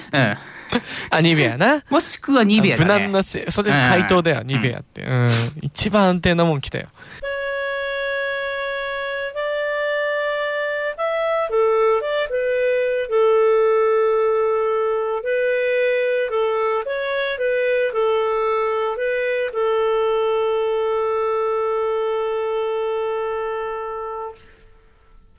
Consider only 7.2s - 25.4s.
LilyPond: \new Staff \with { instrumentName = "clarinet" } { \time 4/4 \tempo 4 = 112 cis''1 | d''2. e''4 | a'4 d''8 b'4. a'4~ | a'2. b'4~ |
b'4 a'4 cis''4 b'4 | a'2 b'4 a'4~ | a'1~ | a'1 | }